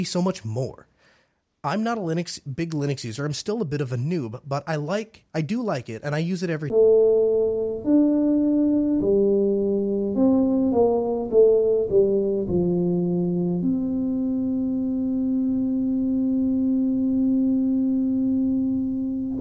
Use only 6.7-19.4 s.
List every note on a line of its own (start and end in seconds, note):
6.70 7.84 A3
7.84 8.99 D4
9.00 10.15 G3
10.15 10.72 C4
10.72 11.29 A#3
11.30 11.88 A3
11.89 12.47 G3
12.48 13.61 F3
13.61 19.38 C4